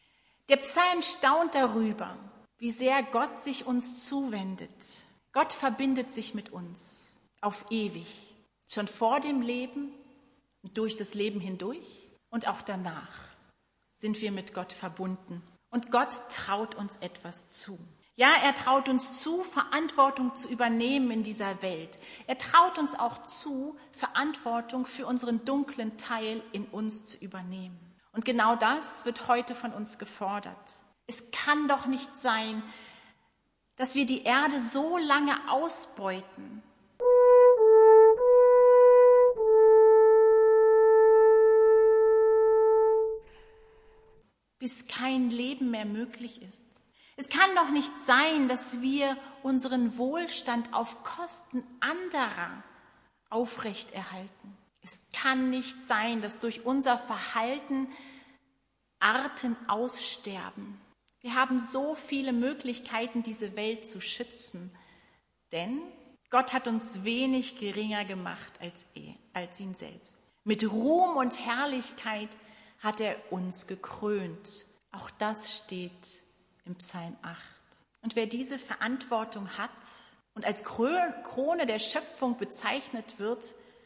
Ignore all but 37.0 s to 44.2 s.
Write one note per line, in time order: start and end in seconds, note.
37.00 37.57 B4
37.57 38.16 A4
38.17 39.35 B4
39.36 43.22 A4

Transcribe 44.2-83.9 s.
bis kein Leben mehr möglich ist. Es kann doch nicht sein, dass wir unseren Wohlstand auf Kosten anderer aufrechterhalten. Es kann nicht sein, dass durch unser Verhalten Arten aussterben. Wir haben so viele Möglichkeiten, diese Welt zu schützen, denn Gott hat uns wenig geringer gemacht als, er, als ihn selbst. Mit Ruhm und Herrlichkeit hat er uns gekrönt. Auch das steht im Psalm 8. Und wer diese Verantwortung hat und als Krone der Schöpfung bezeichnet wird,